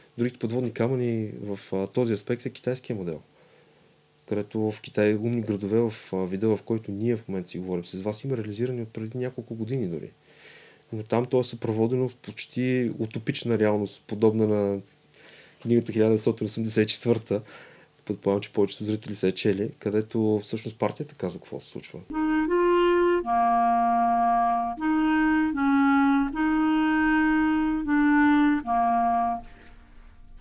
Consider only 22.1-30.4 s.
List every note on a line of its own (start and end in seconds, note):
22.10 22.47 D#4
22.47 23.23 F4
23.23 24.76 A#3
24.77 25.52 D#4
25.52 26.29 C#4
26.33 27.84 D#4
27.84 28.61 D4
28.63 29.40 A#3